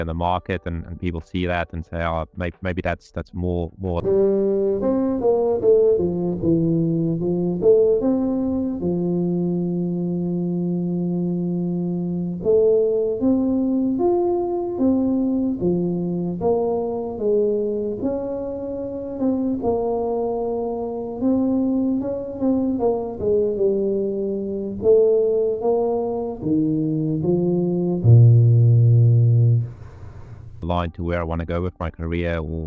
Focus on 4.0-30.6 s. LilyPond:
\new Staff \with { instrumentName = "tuba" } { \time 4/4 \tempo 4 = 75 g4 c'8 ais8 a8 f8 e4 | f8 a8 c'4 f2~ | f2~ f8 a4 c'8~ | c'8 f'4 c'4 f4 ais8~ |
ais8 gis4 cis'4. c'8 ais8~ | ais4. c'4 cis'8 c'8 ais8 | gis8 g4. a4 ais4 | dis4 f4 ais,2 | }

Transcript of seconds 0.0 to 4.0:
in the market, and, and people see that and say, oh, maybe, maybe that's that's more more